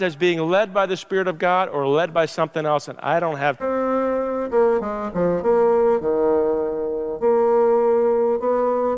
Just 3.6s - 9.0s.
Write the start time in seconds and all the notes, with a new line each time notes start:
3.60 C4
4.50 A#3
4.80 G#3
5.14 F3
5.42 A#3
6.00 D#3
7.20 A#3
8.39 B3